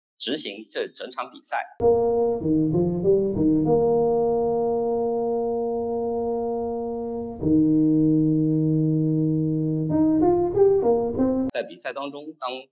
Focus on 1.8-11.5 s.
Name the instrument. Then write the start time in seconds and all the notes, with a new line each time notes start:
tuba
1.80 A#3
2.41 D#3
2.73 F3
3.03 G3
3.35 D#3
3.65 A#3
7.41 D#3
9.89 D#4
10.21 F4
10.55 G4
10.82 A#3
11.17 C4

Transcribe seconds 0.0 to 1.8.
执行这整场比赛。